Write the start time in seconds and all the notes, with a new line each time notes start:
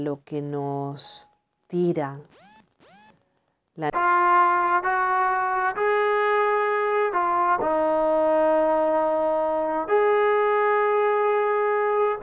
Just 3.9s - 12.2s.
3.93 F4
4.83 F#4
5.76 G#4
7.13 F4
7.61 D#4
9.87 G#4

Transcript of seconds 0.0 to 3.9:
lo que nos tira, la